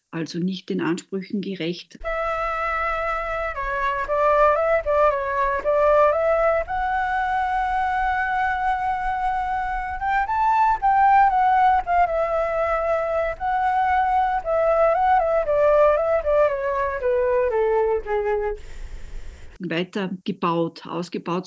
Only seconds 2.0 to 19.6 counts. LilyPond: \new Staff \with { instrumentName = "flute" } { \time 4/4 \tempo 4 = 116 e''2. cis''4 | d''4 e''8 d''8 cis''4 d''4 | e''4 fis''2.~ | fis''2.~ fis''8 g''8 |
a''4 g''4 fis''4 f''8 e''8~ | e''2 fis''2 | e''4 fis''8 e''8 d''4 e''8 d''8 | cis''4 b'4 a'4 gis'4 | }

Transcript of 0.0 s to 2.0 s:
also nicht den Ansprüchen gerecht